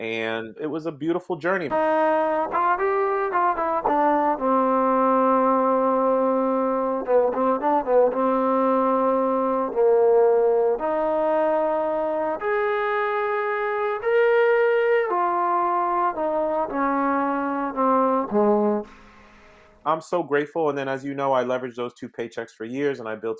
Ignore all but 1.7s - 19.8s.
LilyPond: \new Staff \with { instrumentName = "trombone" } { \time 4/4 \tempo 4 = 112 dis'4. f'8 g'4 f'8 e'8 | d'4 c'2.~ | c'2 b8 c'8 d'8 b8 | c'2. ais4~ |
ais4 dis'2. | gis'2. ais'4~ | ais'4 f'2 dis'4 | cis'2 c'4 gis4 | }